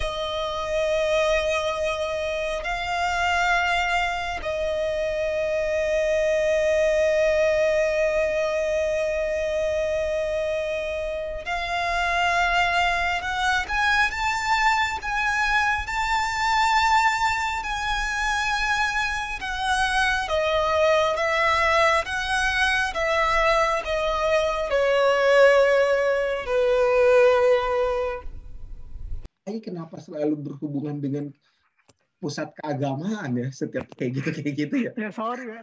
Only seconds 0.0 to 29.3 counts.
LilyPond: \new Staff \with { instrumentName = "violin" } { \time 4/4 \tempo 4 = 68 dis''2. f''4~ | f''4 dis''2.~ | dis''1~ | dis''4 f''2 fis''8 gis''8 |
a''4 gis''4 a''2 | gis''2 fis''4 dis''4 | e''4 fis''4 e''4 dis''4 | cis''2 b'2 | }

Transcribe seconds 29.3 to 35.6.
Ayi kenapa selalu berhubungan dengan pusat keagamaan ya setiap kayak gitu kayak gitu ya Ya sorry, Pak.